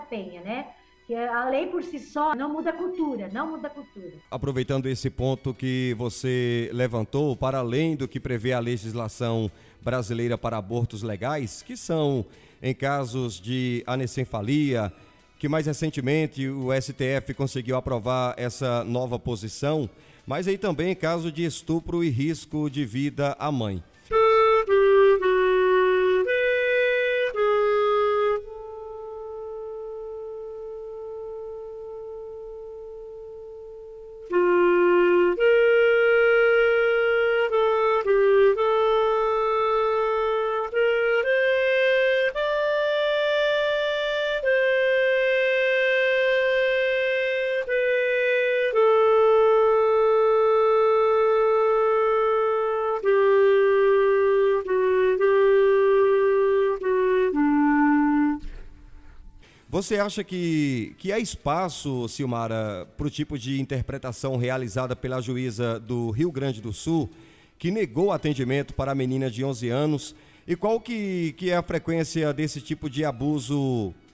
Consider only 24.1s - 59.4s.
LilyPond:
\new Staff \with { instrumentName = "clarinet" } { \time 4/4 \tempo 4 = 56 a'8 g'8 fis'4 b'4 gis'4 | a'1~ | a'4. f'4 ais'4.~ | ais'8 a'8 g'8 a'2 ais'8 |
c''4 d''2 c''4~ | c''2 b'4 a'4~ | a'2. g'4~ | g'8 fis'8 g'4. fis'8 d'4 | }